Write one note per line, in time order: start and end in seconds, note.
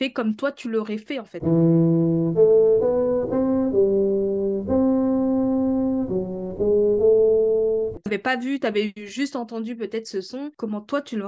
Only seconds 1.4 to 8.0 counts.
1.42 2.34 E3
2.34 2.80 A3
2.80 3.27 B3
3.30 3.72 C4
3.72 4.65 G3
4.67 6.08 C4
6.09 6.55 F#3
6.58 6.98 G#3
6.98 7.92 A3